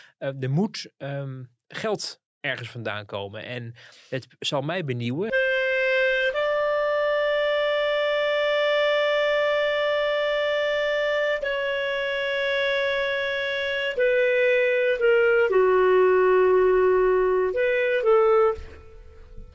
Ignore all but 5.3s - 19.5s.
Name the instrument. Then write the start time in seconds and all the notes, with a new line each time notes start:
clarinet
5.30 C5
6.33 D5
11.42 C#5
13.97 B4
14.99 A#4
15.50 F#4
17.54 B4
18.03 A4